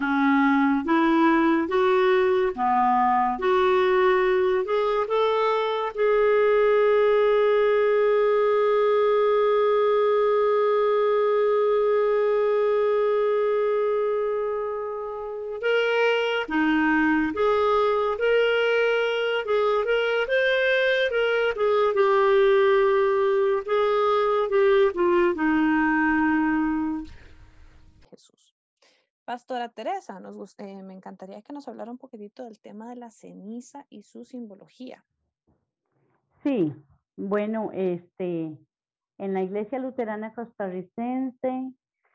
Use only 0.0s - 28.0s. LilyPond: \new Staff \with { instrumentName = "clarinet" } { \time 4/4 \tempo 4 = 71 cis'4 e'4 fis'4 b4 | fis'4. gis'8 a'4 gis'4~ | gis'1~ | gis'1~ |
gis'2~ gis'8 ais'4 dis'8~ | dis'8 gis'4 ais'4. gis'8 ais'8 | c''4 ais'8 gis'8 g'2 | gis'4 g'8 f'8 dis'2 | }